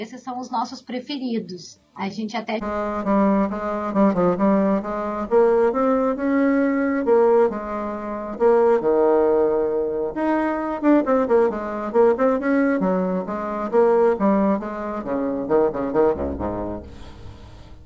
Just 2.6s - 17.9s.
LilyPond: \new Staff \with { instrumentName = "bassoon" } { \time 4/4 \tempo 4 = 135 gis4 g4 gis4 g8 f8 | g4 gis4 ais4 c'4 | cis'2 ais4 gis4~ | gis4 ais4 dis2~ |
dis4 dis'4. d'8 c'8 ais8 | gis4 ais8 c'8 cis'4 fis4 | gis4 ais4 g4 gis4 | cis4 dis8 cis8 dis8 cis,8 gis,4 | }